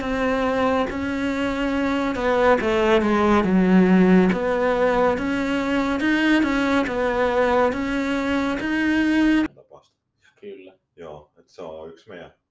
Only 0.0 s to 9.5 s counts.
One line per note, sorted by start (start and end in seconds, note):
0.00 0.86 C4
0.90 2.15 C#4
2.15 2.58 B3
2.61 3.01 A3
3.01 3.44 G#3
3.44 4.29 F#3
4.32 5.17 B3
5.17 6.00 C#4
6.00 6.42 D#4
6.42 6.85 C#4
6.86 7.72 B3
7.72 8.58 C#4
8.60 9.46 D#4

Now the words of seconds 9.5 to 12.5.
sen tapausta. Kyllä. Joo, että se on yksi meidän